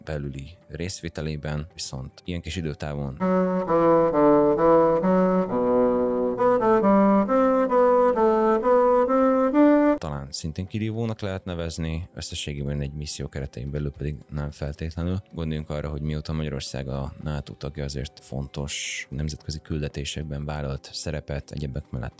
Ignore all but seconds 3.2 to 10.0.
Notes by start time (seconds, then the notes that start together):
3.20 F#3
3.66 E3
4.11 D3
4.56 E3
5.01 F#3
5.47 B2
6.36 B3
6.59 A3
6.81 G3
7.26 C4
7.68 B3
8.14 A3
8.61 B3
9.06 C4
9.52 D4